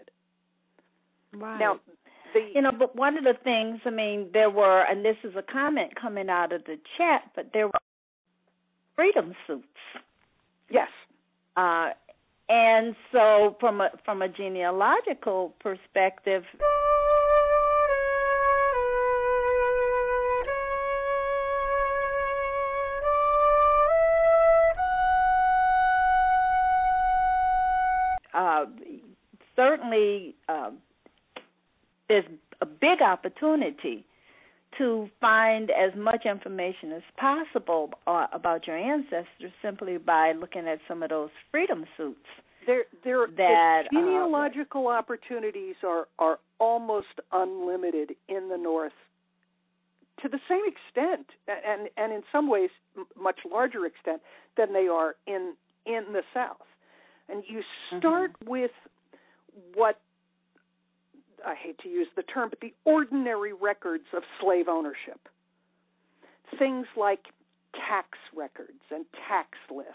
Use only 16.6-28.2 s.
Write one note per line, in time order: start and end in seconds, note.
16.60 17.88 D5
17.88 18.72 C#5
18.72 20.43 B4
20.46 23.02 C#5
23.02 23.87 D5
23.87 24.73 E5
24.76 28.18 F#5